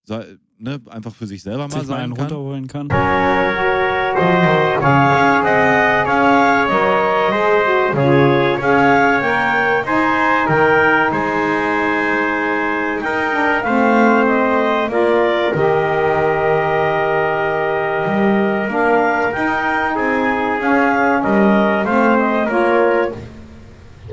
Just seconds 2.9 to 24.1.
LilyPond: <<
  \new Staff \with { instrumentName = "clarinet" } { \time 4/4 \tempo 4 = 95 cis''2 dis''4 f''4 | fis''4 f''4 dis''2 | cis''4 f''4 g''4 gis''4 | g''4 gis''2. |
g''4 f''4 dis''4 d''4 | dis''1~ | dis''4 f''4 g''4 gis''4 | f''4 dis''4 f''8 dis''8 cis''4 | }
  \new Staff \with { instrumentName = "trumpet" } { \time 4/4 ais'2 c''4 cis''4 | dis''4 cis''2 c''4 | gis'4 cis''2 c''4 | ais'4 c''2. |
ais'4 c''2 ais'4~ | ais'1~ | ais'2. gis'4~ | gis'4 ais'4 c''4 ais'4 | }
  \new Staff \with { instrumentName = "saxophone" } { \time 4/4 cis'4 fis'2 gis'4~ | gis'2 ais'4 gis'8 fis'8 | f'4 gis'4 ais'4 dis'4~ | dis'1~ |
dis'8 d'8 c'2 f'4 | g'1~ | g'4 d'4 dis'2 | cis'2 c'4 f'4 | }
  \new Staff \with { instrumentName = "double bass" } { \time 4/4 fis2 f8 dis8 cis8 cis'8 | c'4 cis'4 fis4 gis4 | cis4 cis'4 ais4 dis'4 | dis4 gis2. |
dis'4 a2 ais4 | dis1 | g4 ais4 dis'4 c'4 | cis'4 g4 a4 ais4 | }
>>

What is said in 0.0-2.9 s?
ne, einfach für sich selber mal Sich mal sein einen kann. runterholen kann.